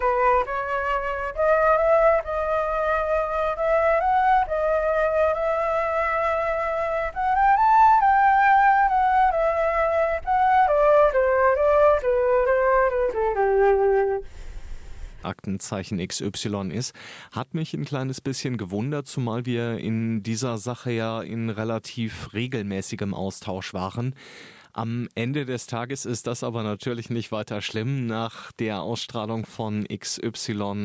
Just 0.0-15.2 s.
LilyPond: \new Staff \with { instrumentName = "flute" } { \time 4/4 \tempo 4 = 135 b'4 cis''2 dis''4 | e''4 dis''2. | e''4 fis''4 dis''2 | e''1 |
fis''8 g''8 a''4 g''2 | fis''4 e''2 fis''4 | d''4 c''4 d''4 b'4 | c''4 b'8 a'8 g'2 | }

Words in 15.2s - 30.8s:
Aktenzeichen XY ist. Hat mich ein kleines bisschen gewundert, zumal wir in dieser Sache ja in relativ regelmäßigem Austausch waren. Am Ende des Tages ist das aber natürlich nicht weiter schlimm. Nach der Ausstrahlung von XY